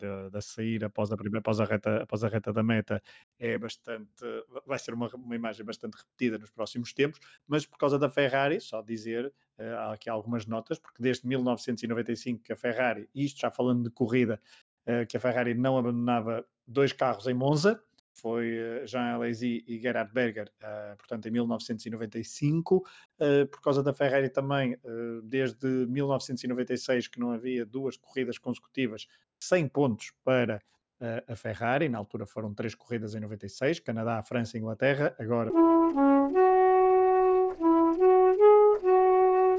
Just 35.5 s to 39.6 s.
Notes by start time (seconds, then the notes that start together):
35.50 E4
35.91 C#4
36.30 F#4
37.57 E4
37.96 F#4
38.36 G#4
38.79 F#4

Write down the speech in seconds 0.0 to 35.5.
da sair após a primeira após a reta após a reta da meta é bastante vai ser uma, uma imagem bastante repetida nos próximos tempos mas por causa da Ferrari só dizer uh, há aqui algumas notas porque desde 1995 que a Ferrari isto já falando de corrida uh, que a Ferrari não abandonava dois carros em Monza foi eh, Jean Alesi e Gerhard Berger, uh, portanto em 1995, uh, eh, por causa da Ferrari também, desde 1996 que não havia duas corridas consecutivas sem pontos para a Ferrari, na altura foram três corridas em 96, Canadá, França e Inglaterra, agora